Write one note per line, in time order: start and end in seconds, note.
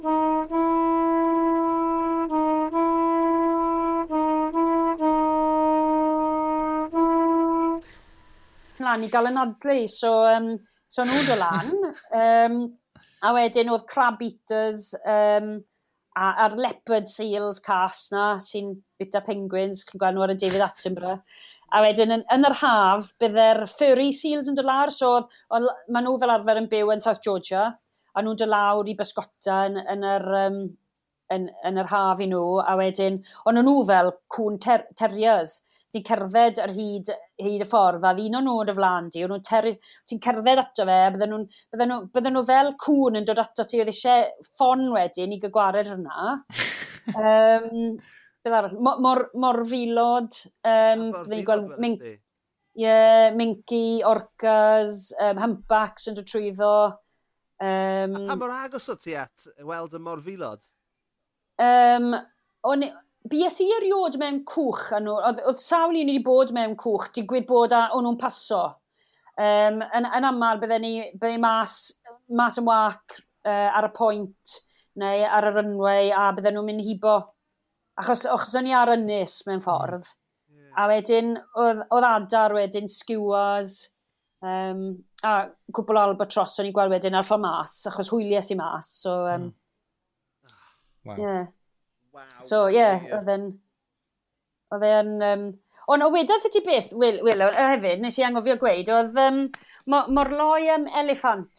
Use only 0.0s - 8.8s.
0.00 0.45 D#4
0.47 2.27 E4
2.27 2.69 D#4
2.69 4.05 E4
4.06 4.50 D#4
4.50 4.95 E4
4.96 6.88 D#4
6.89 7.80 E4